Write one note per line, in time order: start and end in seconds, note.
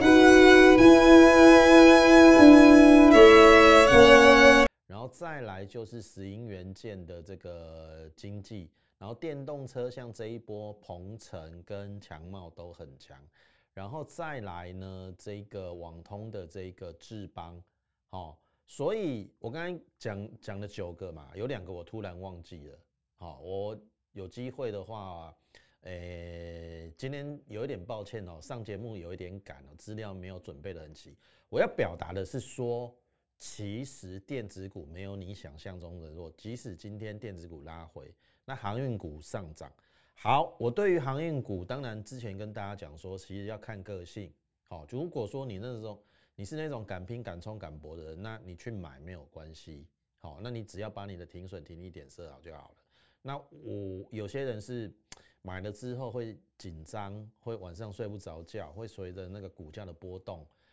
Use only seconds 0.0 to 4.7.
0.00 0.78 D#4
0.00 0.79 F#4
0.00 3.13 B4
0.00 0.77 F#5
0.77 2.34 E4
0.77 3.88 E4
0.77 3.11 G#5
2.38 3.13 D4
3.11 3.91 A3
3.11 4.67 C#5
3.11 3.87 E5
3.87 4.67 A#3
3.87 4.66 C#4
3.87 4.65 F#5